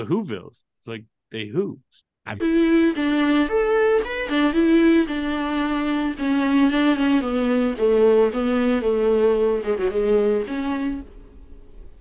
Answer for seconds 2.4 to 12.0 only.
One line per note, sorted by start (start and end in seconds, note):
2.40 2.94 E4
2.96 3.48 D4
3.48 4.02 A4
4.04 4.29 B4
4.29 4.53 D4
4.53 5.06 E4
5.07 6.14 D4
6.18 6.71 C#4
6.71 6.96 D4
6.96 7.21 C#4
7.21 7.74 B3
7.78 8.31 A3
8.33 8.81 B3
8.81 9.62 A3
9.63 9.76 G#3
9.78 9.90 F#3
9.90 10.43 G#3
10.47 11.01 C#4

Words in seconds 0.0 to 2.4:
Whovilles. It's like they who's. I've